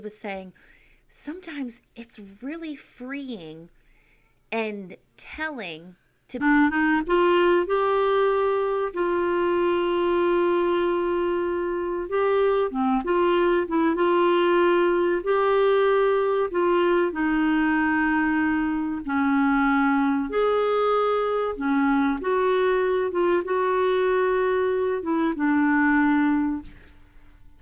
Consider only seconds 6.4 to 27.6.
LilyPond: \new Staff \with { instrumentName = "clarinet" } { \time 4/4 \tempo 4 = 95 d'8 dis'8 f'4 g'2 | f'1~ | f'4 g'4 c'8 f'4 e'8 | f'2 g'2 |
f'4 dis'2. | cis'2 gis'2 | cis'4 fis'4. f'8 fis'4~ | fis'4. e'8 d'2 | }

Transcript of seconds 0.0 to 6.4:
was saying sometimes it's really freeing and telling to